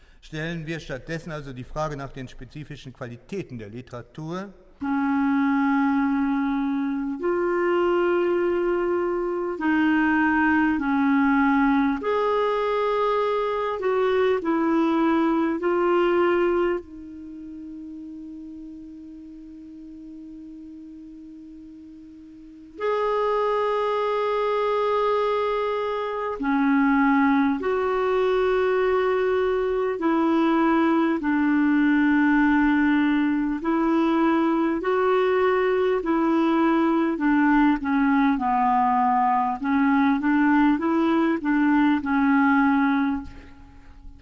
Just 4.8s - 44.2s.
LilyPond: \new Staff \with { instrumentName = "clarinet" } { \time 4/4 \tempo 4 = 50 cis'2 f'2 | dis'4 cis'4 gis'4. fis'8 | e'4 f'4 dis'2~ | dis'2. gis'4~ |
gis'2 cis'4 fis'4~ | fis'4 e'4 d'2 | e'4 fis'4 e'4 d'8 cis'8 | b4 cis'8 d'8 e'8 d'8 cis'4 | }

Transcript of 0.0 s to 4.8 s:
Stellen wir stattdessen also die Frage nach den spezifischen Qualitäten der Literatur